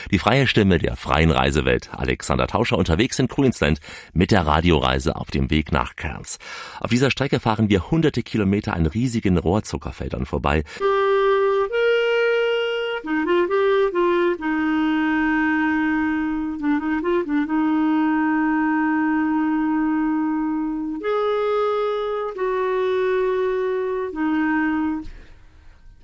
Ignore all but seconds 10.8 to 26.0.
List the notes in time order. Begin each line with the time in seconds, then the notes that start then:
10.80 G4
11.69 A#4
13.04 D#4
13.25 F4
13.47 G4
13.91 F4
14.38 D#4
16.59 D4
16.78 D#4
17.01 F4
17.24 D4
17.45 D#4
21.00 G#4
22.35 F#4
24.12 D#4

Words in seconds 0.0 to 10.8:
Die freie Stimme der freien Reisewelt. Alexander Tauscher unterwegs in Queensland mit der Radioreise auf dem Weg nach Cairns. Auf dieser Strecke fahren wir hunderte Kilometer an riesigen Rohrzuckerfeldern vorbei,